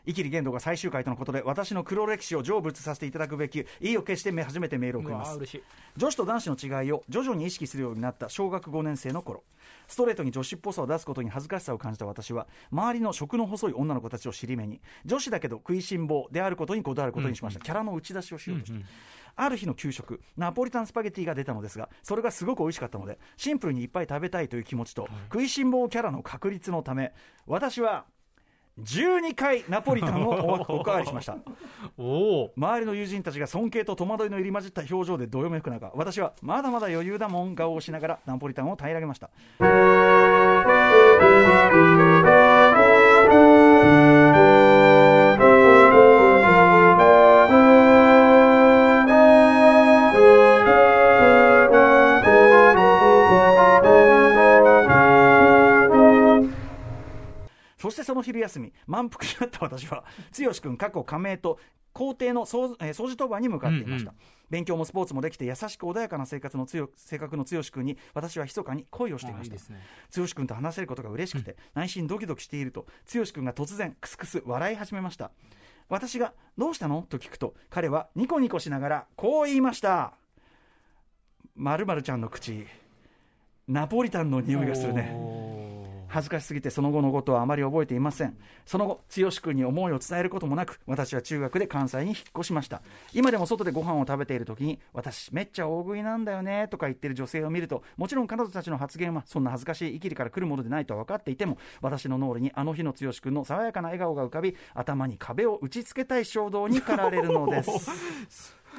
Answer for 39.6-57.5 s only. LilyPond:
<<
  \new Staff \with { instrumentName = "trumpet" } { \time 4/4 \tempo 4 = 114 cis''2 d''4 e''4 | b'8 cis''8 d''4 e''4 fis''4~ | fis''4 g''2 e''4 | f''2 g''2~ |
g''2 gis''2~ | gis''4 f''2 fis''4 | gis''4 ais''2 gis''4~ | gis''8 fis''8 f''2 dis''4 | }
  \new Staff \with { instrumentName = "horn" } { \time 4/4 ais'2 b'2~ | b'8 ais'8 b'4 a'2~ | a'4 b'2 g'4 | c''8 ais'16 c''16 ais'8 a'8 d''4 c''4~ |
c''2 dis''2 | c''4 cis''2. | b'4 ais'8 b'8 cis''2 | c''4 gis'2. | }
  \new Staff \with { instrumentName = "trombone" } { \time 4/4 fis'2. e'8 fis'8 | g'4 fis'4 e'4 d'4~ | d'2. c'4~ | c'4 f'2 e'4~ |
e'2 dis'2 | gis'2. cis'4 | dis'8 f'8 fis'4. f'8 dis'8 cis'8 | dis'4 cis'2 dis'4 | }
  \new Staff \with { instrumentName = "tuba" } { \time 4/4 fis2 b8 a8 g8 fis8 | e4 b4 cis'4 d'4 | d4 g2 c'8 ais8 | a8 g8 f4 ais4 c'4~ |
c'1 | gis4 cis'4 b4 ais4 | gis4 fis8 gis8 fis4 gis4~ | gis4 cis4 cis'4 c'4 | }
>>